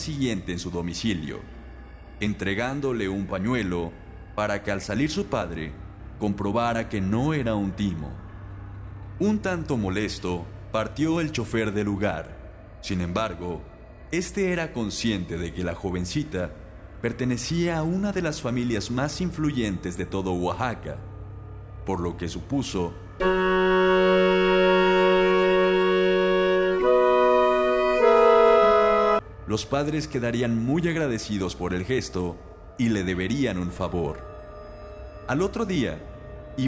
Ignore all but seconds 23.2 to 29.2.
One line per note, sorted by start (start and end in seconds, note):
23.20 26.79 F#3
23.20 27.99 F#4
23.20 26.80 A#4
23.20 26.77 C#5
26.79 27.99 B3
26.79 29.19 B4
26.79 28.02 D#5
27.99 28.58 A#3
27.99 29.19 G#4
27.99 29.19 E5
28.62 29.19 G#3